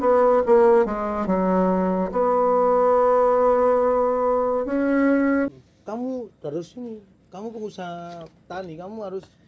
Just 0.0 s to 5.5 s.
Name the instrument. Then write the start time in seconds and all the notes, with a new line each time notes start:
bassoon
0.00 B3
0.46 A#3
0.85 G#3
1.26 F#3
2.12 B3
4.65 C#4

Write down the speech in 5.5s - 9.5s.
Kamu harus ini kamu pengusaha tani kamu harus